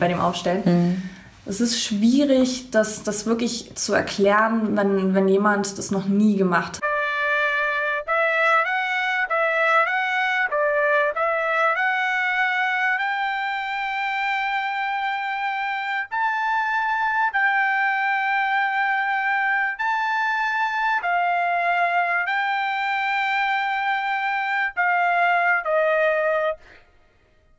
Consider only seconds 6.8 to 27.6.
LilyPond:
\new Staff \with { instrumentName = "trumpet" } { \time 4/4 \tempo 4 = 97 d''2 e''4 fis''4 | e''4 fis''4 d''4 e''4 | fis''2 g''2~ | g''2. a''4~ |
a''4 g''2.~ | g''4 a''2 f''4~ | f''4 g''2.~ | g''4 f''4. dis''4. | }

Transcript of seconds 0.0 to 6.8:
bei dem Aufstellen. Mhm. Es ist schwierig, das, das wirklich zu erklären, wenn, wenn jemand das noch nie gemacht